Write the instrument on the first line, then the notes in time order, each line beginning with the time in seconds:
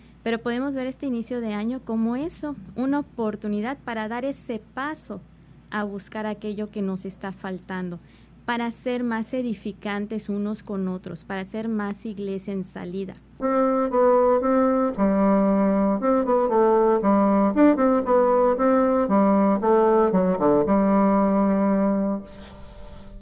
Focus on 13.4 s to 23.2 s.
bassoon
13.40 C4
13.90 B3
14.40 C4
14.97 G3
16.00 C4
16.25 B3
16.48 A3
17.02 G3
17.54 D4
17.76 C4
18.05 B3
18.57 C4
19.08 G3
19.61 A3
20.11 F#3
20.38 D3
20.66 G3